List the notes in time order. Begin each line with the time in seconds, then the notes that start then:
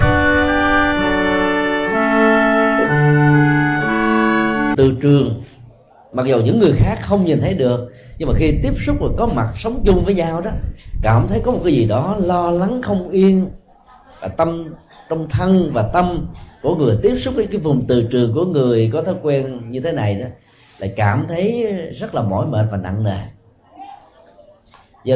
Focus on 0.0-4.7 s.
0.00 B3 D4 F#4 D5
0.46 G4
0.95 F#3 A4
1.90 A3 C#4 E5
2.86 D3 D4 F#5
3.32 G#4
3.79 A3 E4 C#5
4.54 D4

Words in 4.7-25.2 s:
từ trường mặc dù những người khác không nhìn thấy được, nhưng mà khi tiếp xúc và có mặt sống chung với nhau đó, cảm thấy có một cái gì đó lo lắng không yên, và tâm trong thân và tâm của người tiếp xúc với cái vùng từ trường của người có thói quen như thế này đó, lại cảm thấy rất là mỏi mệt và nặng nề. Do